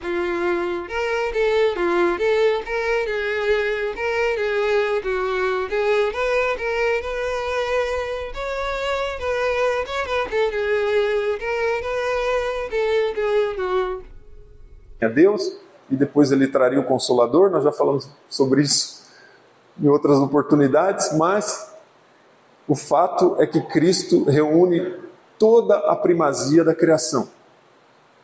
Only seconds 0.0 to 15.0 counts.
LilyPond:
\new Staff \with { instrumentName = "violin" } { \time 4/4 \tempo 4 = 137 f'2 ais'4 a'4 | f'4 a'4 ais'4 gis'4~ | gis'4 ais'4 gis'4. fis'8~ | fis'4 gis'4 b'4 ais'4 |
b'2. cis''4~ | cis''4 b'4. cis''8 b'8 a'8 | gis'2 ais'4 b'4~ | b'4 a'4 gis'4 fis'4 | }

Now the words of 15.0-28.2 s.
é Deus, e depois ele traria o Consolador, nós já falamos sobre isso em outras oportunidades, mas o fato é que Cristo reúne toda a primazia da criação.